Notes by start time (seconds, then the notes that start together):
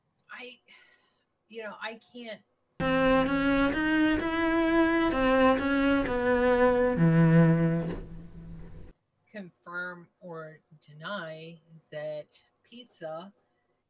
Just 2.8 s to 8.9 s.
2.80 C4
3.26 C#4
3.73 D#4
4.20 E4
5.12 C4
5.59 C#4
6.06 B3
6.96 E3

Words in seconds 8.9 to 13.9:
confirm or deny that pizza